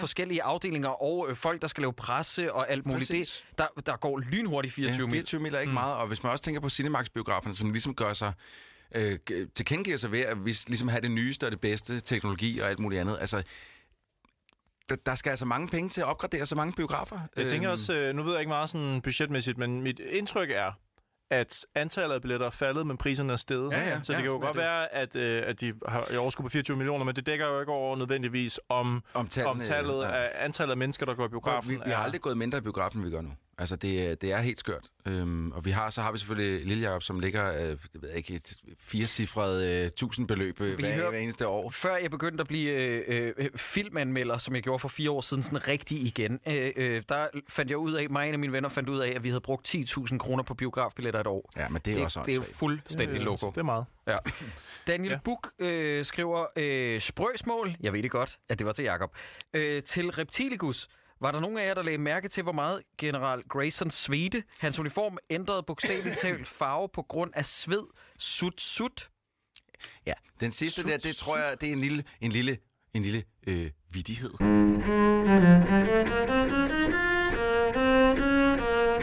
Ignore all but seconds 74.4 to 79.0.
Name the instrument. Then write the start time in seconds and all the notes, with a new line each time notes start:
cello
74.40 G#2
74.84 G#3
75.26 G3
75.41 F3
75.68 G3
75.85 A3
76.08 A#3
76.27 C4
76.50 C#4
76.69 D#4
76.91 F4
77.34 A#3
77.74 C4
78.19 C#4
78.58 A#3